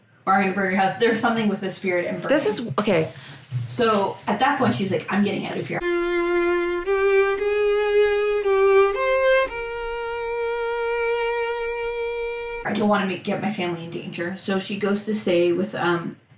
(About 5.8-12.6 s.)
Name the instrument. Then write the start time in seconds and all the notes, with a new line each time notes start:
violin
5.80 F4
6.85 G4
7.38 G#4
8.43 G4
8.95 C5
9.48 A#4